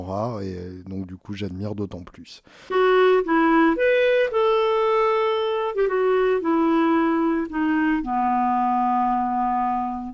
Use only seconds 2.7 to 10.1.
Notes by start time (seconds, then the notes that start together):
2.70 F#4
3.24 E4
3.76 B4
4.31 A4
5.75 G4
5.88 F#4
6.40 E4
7.49 D#4
8.02 B3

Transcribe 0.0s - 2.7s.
rare et donc du coup j'admire d'autant plus.